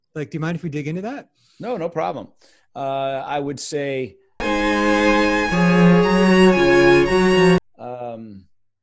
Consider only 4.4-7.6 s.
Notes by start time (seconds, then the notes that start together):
4.40 G#3 D#4 C5 G#5
5.50 F3 G#4 C#5
6.03 F#3 A#5
6.28 F#4
6.52 C#3 F4 G#5
7.05 F#3 F#4 A#5
7.36 F3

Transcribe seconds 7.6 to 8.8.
um,